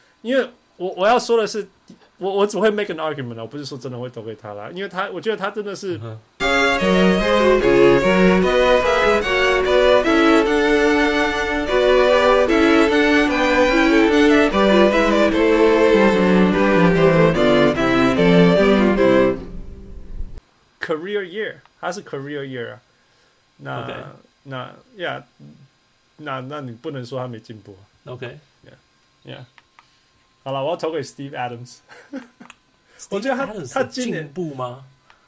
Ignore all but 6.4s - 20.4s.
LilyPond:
<<
  \new Staff \with { instrumentName = "violin" } { \time 4/4 \tempo 4 = 148 f''4 dis''2 cis''4~ | cis''4 dis''4 e''4 fis''4 | d''4 e''4 fis''2~ | fis''4 d''2 e''4 |
fis''4 g''2 fis''8 e''8 | d''4 e''8 d''8 c''2~ | c''4 b'4 c''4 d''4 | e''4 d''2 c''4 | }
  \new Staff \with { instrumentName = "violin" } { \time 4/4 cis''2 c''4 gis'4 | ais'4 b'2 cis''4 | b'4 a'2.~ | a'4 b'2 a'4~ |
a'4 b'4. a'4. | b'2 a'2~ | a'4 g'2 f'4 | e'4 a'4 g'8 f'8 e'4 | }
  \new Staff \with { instrumentName = "viola" } { \time 4/4 gis'4 ais'4 gis'8 fis'8 f'4 | fis'2 gis'4 fis'4~ | fis'4 e'4 d'2~ | d'4 fis'4 g'4 e'4 |
d'2 e'4 d'4 | g'8 f'8 e'2. | d'2 g8 a8 b4 | c'2 b4 g4 | }
  \new Staff \with { instrumentName = "cello" } { \time 4/4 cis'4 fis4 gis4 cis4 | fis4 b4 ais8 gis8 ais4 | b4 cis'4 d'2~ | d'4 b2 cis'4 |
d'4 b4 cis'4 d'4 | g4 gis4 a4. g8 | fis4 g8 f8 e4 d4 | c4 f4 g4 c4 | }
>>